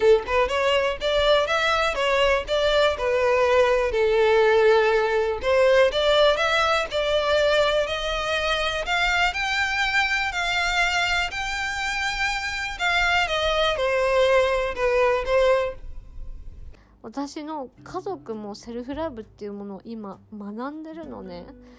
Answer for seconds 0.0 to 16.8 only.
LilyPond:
\new Staff \with { instrumentName = "violin" } { \time 4/4 \tempo 4 = 122 a'8 b'8 cis''4 d''4 e''4 | cis''4 d''4 b'2 | a'2. c''4 | d''4 e''4 d''2 |
dis''2 f''4 g''4~ | g''4 f''2 g''4~ | g''2 f''4 dis''4 | c''2 b'4 c''4 | }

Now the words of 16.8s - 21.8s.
私の家族もセルフラブっていうものを今学んでるのね。